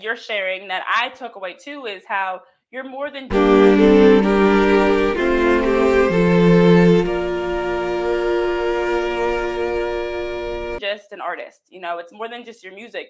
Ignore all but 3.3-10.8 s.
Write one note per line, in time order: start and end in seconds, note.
3.30 5.14 G3
3.30 3.78 A#3
3.30 4.22 D4
3.30 3.77 G4
3.77 4.22 C4
3.77 4.23 A4
4.22 5.16 D4
4.22 5.15 G4
4.22 5.16 A#4
5.15 6.09 A3
5.15 6.11 C4
5.15 5.62 F4
5.15 7.06 C5
5.64 6.11 G4
6.09 7.03 F3
6.09 10.78 F4
6.09 7.05 A4
7.03 10.78 A#3
7.03 10.78 A#4
7.03 10.78 D5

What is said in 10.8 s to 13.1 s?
just an artist. You know, it's more than just your music.